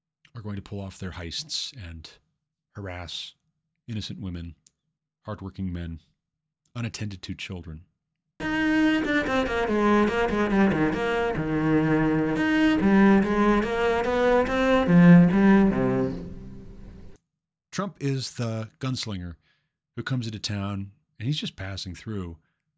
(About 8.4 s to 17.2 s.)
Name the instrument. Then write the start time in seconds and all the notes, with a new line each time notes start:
cello
8.40 D#4
9.05 D4
9.27 C4
9.46 A#3
9.67 G#3
10.08 A#3
10.30 G#3
10.50 G3
10.72 D#3
10.93 A#3
11.36 D#3
12.36 D#4
12.81 G3
13.23 G#3
13.63 A#3
14.04 B3
14.47 C4
14.87 F3
15.32 G3
15.70 C3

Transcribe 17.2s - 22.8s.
Trump is the gunslinger who comes into town and he's just passing through,